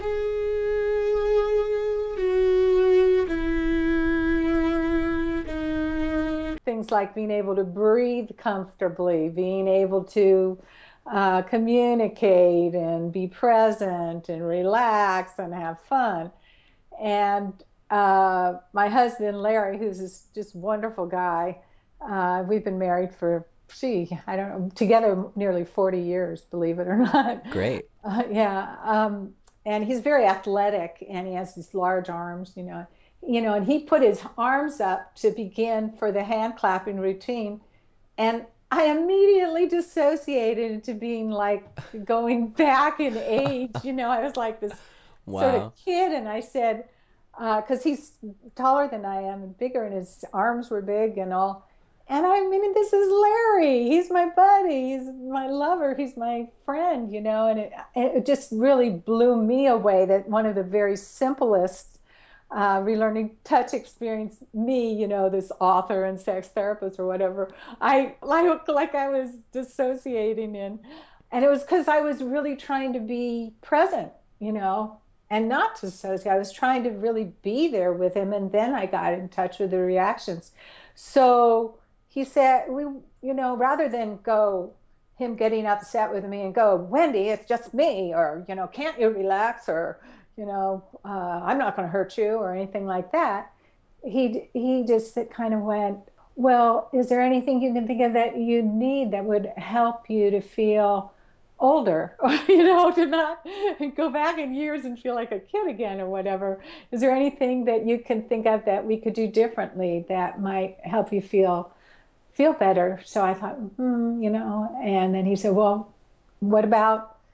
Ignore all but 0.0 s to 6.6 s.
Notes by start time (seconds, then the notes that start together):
0.00 G#4
2.17 F#4
3.27 E4
5.46 D#4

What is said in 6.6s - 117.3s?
things like being able to breathe comfortably, being able to uh, communicate and be present and relax and have fun. And uh, my husband Larry, who's this just wonderful guy, uh, we've been married for gee, I don't know, together nearly 40 years, believe it or not. Great. Uh, yeah. Um, and he's very athletic and he has these large arms, you know. You know, and he put his arms up to begin for the hand clapping routine. And I immediately dissociated into being like going back in age. You know, I was like this wow. sort of kid. And I said, because uh, he's taller than I am and bigger, and his arms were big and all. And I mean, this is Larry. He's my buddy. He's my lover. He's my friend, you know. And it, it just really blew me away that one of the very simplest uh, relearning touch experience, me, you know, this author and sex therapist or whatever, I like, like I was dissociating in. And it was because I was really trying to be present, you know, and not dissociate. I was trying to really be there with him. And then I got in touch with the reactions. So, he said, we, you know, rather than go him getting upset with me and go, Wendy, it's just me, or, you know, can't you relax, or, you know, uh, I'm not going to hurt you, or anything like that. He, he just kind of went, well, is there anything you can think of that you need that would help you to feel older you know to not go back in years and feel like a kid again or whatever is there anything that you can think of that we could do differently that might help you feel feel better. So I thought, hmm, you know, and then he said, well, what about